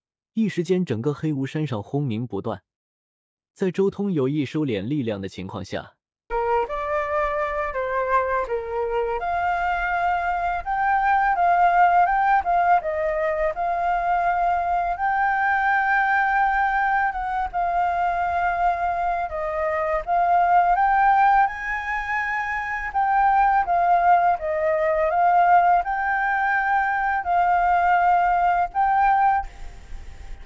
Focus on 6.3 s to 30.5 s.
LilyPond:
\new Staff \with { instrumentName = "flute" } { \time 4/4 \tempo 4 = 83 ais'8 d''4. c''4 ais'4 | f''2 g''4 f''4 | g''8 f''8 dis''4 f''2 | g''2. fis''8 f''8~ |
f''2 dis''4 f''4 | g''4 gis''2 g''4 | f''4 dis''4 f''4 g''4~ | g''4 f''2 g''4 | }